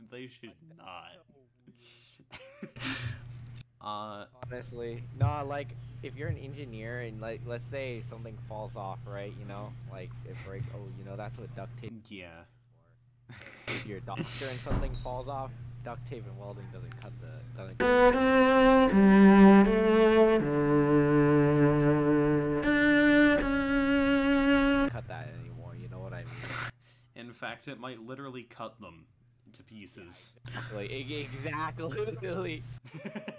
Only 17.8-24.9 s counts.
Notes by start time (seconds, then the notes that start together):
17.80 B3
18.13 C4
18.91 G3
19.65 A3
20.40 D3
22.62 D4
23.41 C#4